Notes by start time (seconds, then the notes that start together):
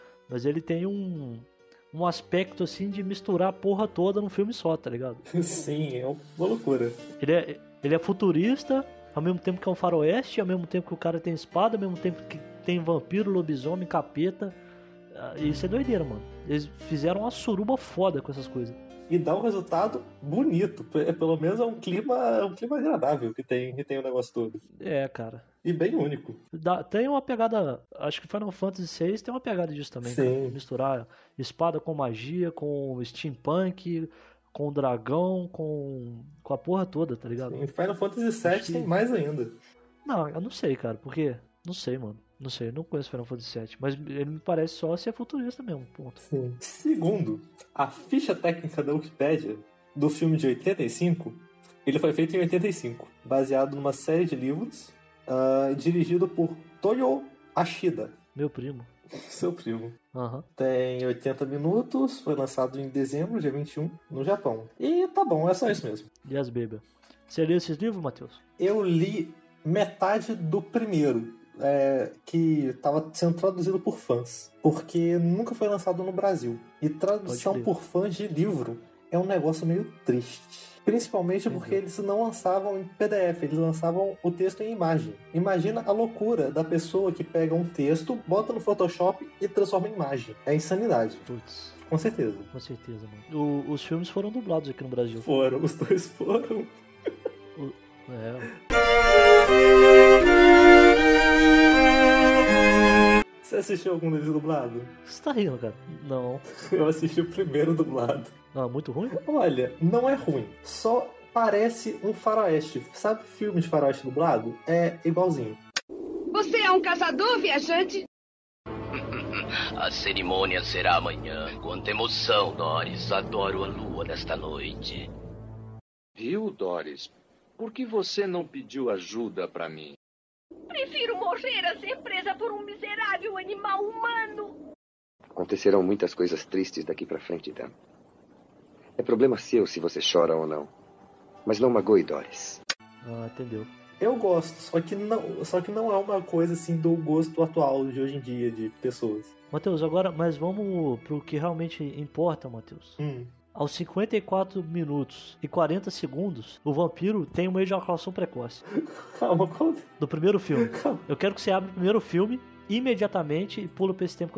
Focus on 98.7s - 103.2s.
98.70 A#3 A#4 D5 F5
99.09 G#4
99.46 C4 G4 C5 D#5
100.20 D4 F4 A#4 F5
100.95 D#4 G5
101.71 C4 C5
102.47 G#3 G#5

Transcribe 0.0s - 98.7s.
Mas ele tem um. Um aspecto assim de misturar a porra toda num filme só, tá ligado? Sim, é uma loucura. Ele é, ele é futurista, ao mesmo tempo que é um faroeste, ao mesmo tempo que o cara tem espada, ao mesmo tempo que tem vampiro, lobisomem, capeta. Ah, Isso é doideira, mano. Eles fizeram uma suruba foda com essas coisas. E dá um resultado bonito. P- Pelo menos é um clima, é um clima agradável que tem, que tem o negócio todo. É, cara. E bem único. Dá- tem uma pegada. Acho que Final Fantasy VI tem uma pegada disso também, Sim. cara. Misturar espada com magia, com steampunk, com dragão, com. com a porra toda, tá ligado? Em Final Fantasy VII que- tem mais ainda. Não, eu não sei, cara, porque. Não sei, mano. Não sei, eu não conheço Final Fantasy VII, mas ele me parece só ser futurista mesmo, ponto. Sim. Segundo, a ficha técnica da Wikipédia do filme de 85, Ele foi feito em 85, baseado numa série de livros, ah, dirigido por Toyo Ashida, Meu primo. seu primo. Aham. Tem 80 minutos, foi lançado em dezembro, dia 21, no Japão. E tá bom, é só isso mesmo. Yes, baby. Você leu esses livros, Matheus? Eu li metade do primeiro, é, que estava sendo traduzido por fãs, porque nunca foi lançado no Brasil. E tradução por fãs de livro é um negócio meio triste. Principalmente porque eles não lançavam em PDF, eles lançavam o texto em imagem. Imagina a loucura da pessoa que pega um texto, bota no Photoshop e transforma em imagem. É insanidade, Putz, com certeza. com certeza, mano. O- os filmes foram dublados aqui no Brasil. Foram, os dois foram. É.